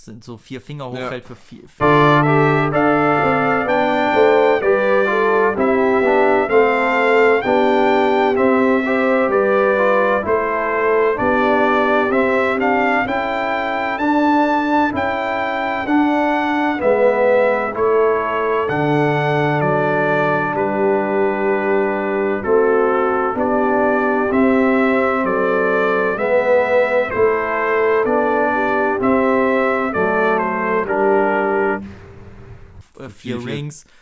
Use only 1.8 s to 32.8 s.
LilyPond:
<<
  \new Staff \with { instrumentName = "trumpet" } { \time 4/4 \tempo 4 = 64 d''8 e''8 f''4 g''4 d''4 | e''4 f''4 g''4 e''4 | d''4 c''4 d''4 e''8 f''8 | g''4 a''4 g''4 fis''4 |
e''4 cis''4 fis''4 d''4 | b'2 a'4 d''4 | e''4 d''4 e''4 c''4 | d''4 e''4 d''8 c''8 ais'4 | }
  \new Staff \with { instrumentName = "horn" } { \time 4/4 a'4 d''4. c''8 b'8 a'8 | g'4 a'4 g'4. c''8 | b'4 a'4 g'2 | a'1 |
b'4 a'2. | g'2 fis'4 g'4~ | g'4 a'4 b'4 a'4~ | a'8 g'4. a'4 g'4 | }
  \new Staff \with { instrumentName = "trombone" } { \time 4/4 f'8 g'8 a'4 d'4 g'8 f'8 | e'8 d'8 c'4 d'4 c'8 g'8~ | g'8 f'8 e'4 d'4 c'8 d'8 | e'4 d'4 e'4 d'4 |
b4 e'4 d'2~ | d'2 c'4 d'4 | c'2 b4 e'4 | d'4 c'4 a4 d'4 | }
  \new Staff \with { instrumentName = "tuba" } { \time 4/4 d4 d'8 c'8 b8 a8 g4 | c'8 b8 a4 b4 c'4 | g4 a4 b4 c'4 | cis'4 d'4 cis'4 d'4 |
gis4 a4 d4 fis4 | g2 a4 b4 | c'4 fis4 gis4 a4 | b4 c'4 fis4 g4 | }
>>